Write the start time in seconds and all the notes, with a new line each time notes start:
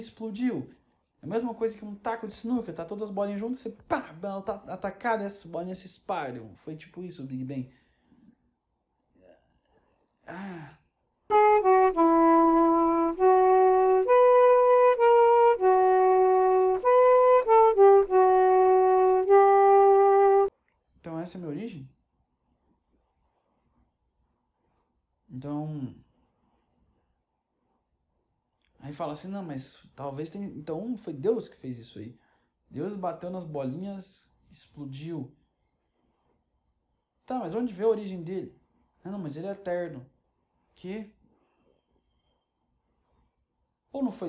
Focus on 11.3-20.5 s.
11.30 G#4
11.61 F#4
11.92 E4
13.15 F#4
14.06 B4
14.96 A#4
15.56 F#4
16.82 B4
17.45 A4
17.73 G4
18.06 F#4
19.25 G4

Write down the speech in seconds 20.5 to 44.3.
então essa é a minha origem? Então. Aí fala assim, não, mas talvez tenha. Então foi Deus que fez isso aí. Deus bateu nas bolinhas, explodiu. Tá, mas onde vê a origem dele? Ah, não, mas ele é eterno. Que? Ou não foi